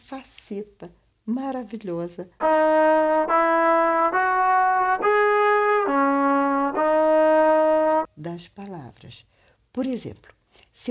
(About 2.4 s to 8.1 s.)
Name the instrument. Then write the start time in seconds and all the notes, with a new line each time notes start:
trombone
2.41 D#4
3.28 E4
4.12 F#4
5.02 G#4
5.86 C#4
6.76 D#4